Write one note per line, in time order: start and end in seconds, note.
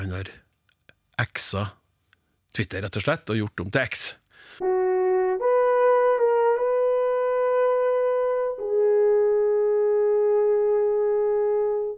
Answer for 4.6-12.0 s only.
4.61 5.40 F#4
5.40 6.18 B4
6.18 6.57 A#4
6.57 8.57 B4
8.58 11.98 G#4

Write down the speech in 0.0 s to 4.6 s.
Han har X-a Twitter, rett og slett, og gjort om til X.